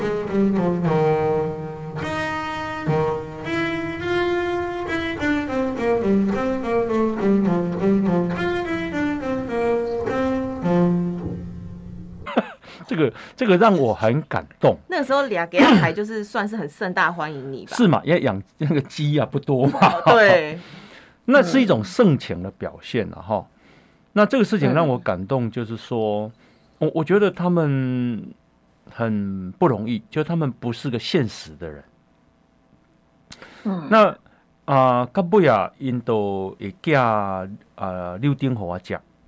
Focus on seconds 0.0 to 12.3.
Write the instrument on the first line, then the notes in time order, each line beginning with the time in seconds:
double bass
0.00 G#3
0.29 G3
0.57 F3
0.85 D#3
2.02 D#4
2.87 D#3
3.44 E4
4.00 F4
4.87 E4
5.20 D4
5.47 C4
5.78 A#3
6.02 G3
6.35 C4
6.63 A#3
6.88 A3
7.20 G3
7.46 F3
7.80 G3
8.06 F3
8.37 F4
8.65 E4
8.92 D4
9.20 C4
9.48 A#3
10.09 C4
10.62 F3